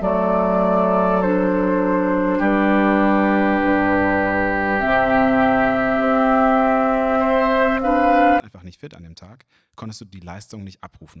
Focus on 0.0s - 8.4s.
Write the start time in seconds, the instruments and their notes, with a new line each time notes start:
0.00 bassoon F#3, clarinet A3, oboe A4, flute D5
1.21 clarinet D4, flute C5
2.38 bassoon G3, oboe G4, flute B4
3.63 bassoon G2
4.78 clarinet C4, flute E5
4.84 bassoon C3
5.99 bassoon C4
7.19 oboe C5
7.81 clarinet D4, oboe B4, flute F5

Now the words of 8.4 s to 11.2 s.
einfach nicht fit an dem Tag, konntest du die Leistung nicht abrufen.